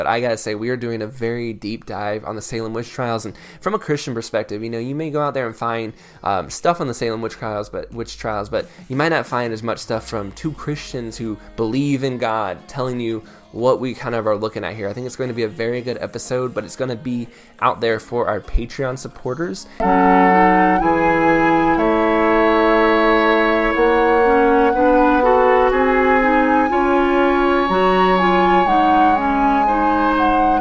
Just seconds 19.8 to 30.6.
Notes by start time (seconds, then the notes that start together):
19.80 F#3 C#4 A4 F#5
20.30 D#4
20.78 E3 E4 G#4 G#5
21.76 A3 C#5 E5
23.74 A#3 F#5
24.23 C#4
24.73 B3 D4 B4
25.22 F#4 A4
25.71 C4 G#4 G#5
26.21 D#4
26.68 C#4 F4 C#5
27.68 F#3 F#4 A#5
28.18 F4 G#5
28.65 G#3 D#4 F#5
29.15 C#4 G#5
29.66 D#4 C5
30.16 F#5